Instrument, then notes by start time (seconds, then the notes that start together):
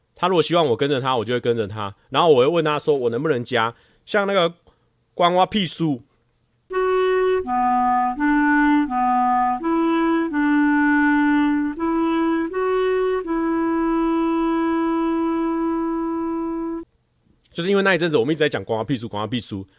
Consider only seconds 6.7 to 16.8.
clarinet
6.70 F#4
7.43 B3
8.16 D4
8.87 B3
9.60 E4
10.29 D4
11.76 E4
12.50 F#4
13.24 E4